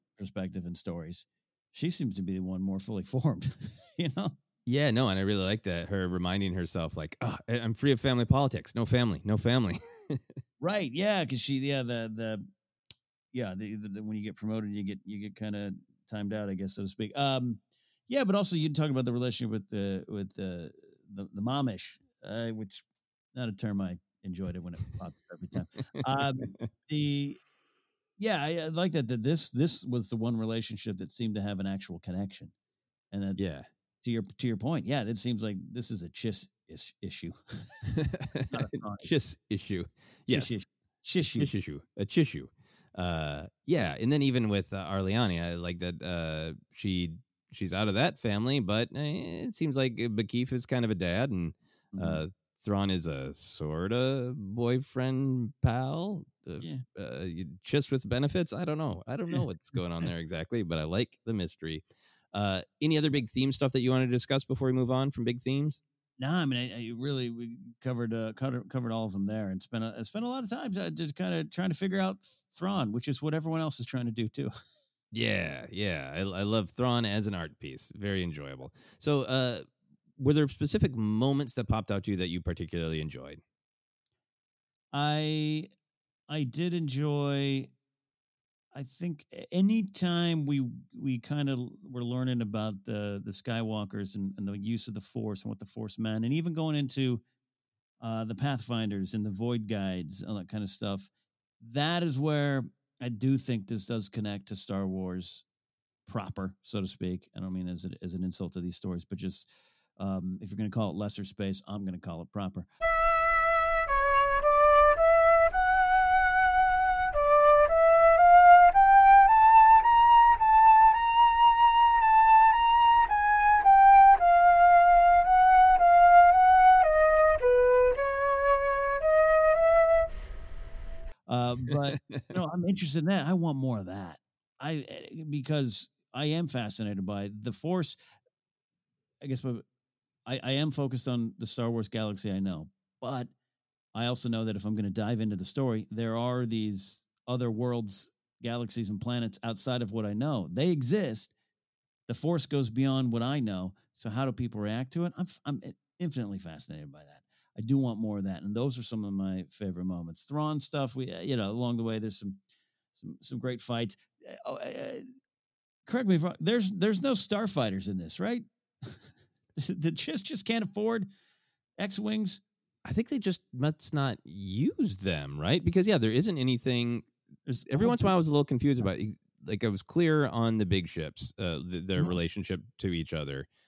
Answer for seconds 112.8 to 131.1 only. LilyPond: \new Staff \with { instrumentName = "flute" } { \time 4/4 \tempo 4 = 111 e''2 cis''4 d''4 | e''4 fis''2. | d''4 e''4 f''4 g''4 | a''4 ais''4 a''4 ais''4~ |
ais''4 a''4 ais''4 gis''4 | g''4 f''2 fis''4 | f''4 fis''4 dis''4 b'4 | cis''2 dis''4 e''4 | }